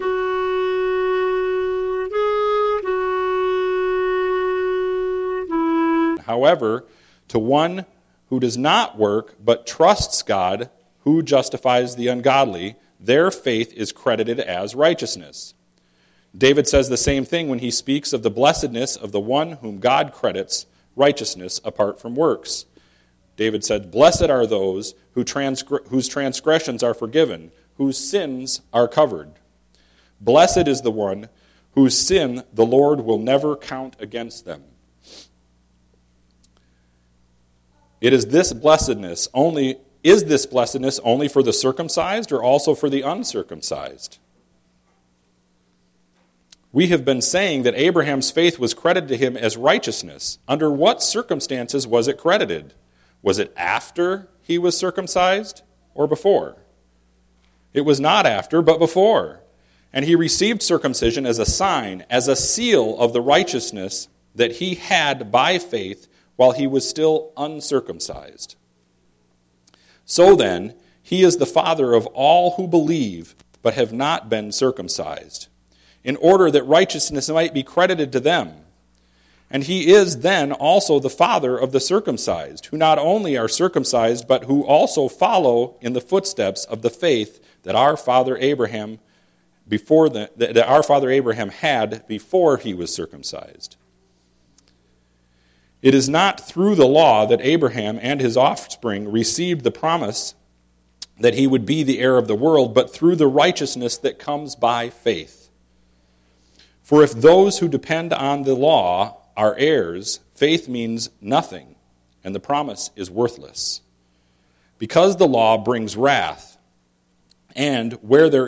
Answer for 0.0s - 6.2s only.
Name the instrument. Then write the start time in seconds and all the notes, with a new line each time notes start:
clarinet
0.00 F#4
2.10 G#4
2.82 F#4
5.47 E4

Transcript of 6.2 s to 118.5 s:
However, to one who does not work, but trusts God, who justifies the ungodly, their faith is credited as righteousness. David says the same thing when he speaks of the blessedness of the one whom God credits righteousness apart from works. David said, Blessed are those who transgr- whose transgressions are forgiven, whose sins are covered. Blessed is the one whose sin the Lord will never count against them. It is this blessedness only is this blessedness only for the circumcised or also for the uncircumcised? We have been saying that Abraham's faith was credited to him as righteousness. Under what circumstances was it credited? Was it after he was circumcised or before? It was not after, but before. And he received circumcision as a sign, as a seal of the righteousness that he had by faith while he was still uncircumcised. So then, he is the father of all who believe but have not been circumcised, in order that righteousness might be credited to them. And he is then also the father of the circumcised, who not only are circumcised, but who also follow in the footsteps of the faith that our father Abraham before the, that our father Abraham had before he was circumcised. It is not through the law that Abraham and his offspring received the promise that he would be the heir of the world, but through the righteousness that comes by faith. For if those who depend on the law are heirs, faith means nothing, and the promise is worthless. Because the law brings wrath, and where there